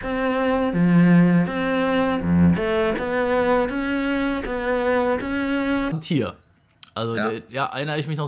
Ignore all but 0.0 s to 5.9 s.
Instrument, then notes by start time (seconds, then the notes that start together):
cello
0.02 C4
0.73 F3
1.46 C4
2.22 F2
2.56 A3
2.98 B3
3.69 C#4
4.45 B3
5.20 C#4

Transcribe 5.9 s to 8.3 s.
ein Tier. Also, Ja. ja, ja erinnere ich mich noch